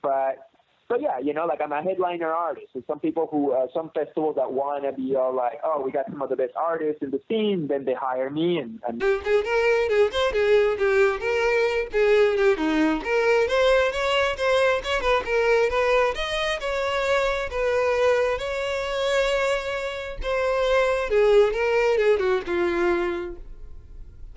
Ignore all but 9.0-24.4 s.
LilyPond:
\new Staff \with { instrumentName = "violin" } { \time 4/4 \tempo 4 = 134 g'8 gis'8 ais'4 gis'8 c''8 gis'4 | g'4 ais'4. gis'4 g'8 | dis'4 ais'4 c''4 cis''4 | c''4 cis''8 b'8 ais'4 b'4 |
dis''4 cis''2 b'4~ | b'4 cis''2.~ | cis''4 c''2 gis'4 | ais'4 gis'8 fis'8 f'2 | }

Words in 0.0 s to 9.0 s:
But but yeah, you know, like I'm a headliner artist. And some people who, uh, some festivals that want to be all like, oh, we got some of the best artists in the scene, then they hire me, and and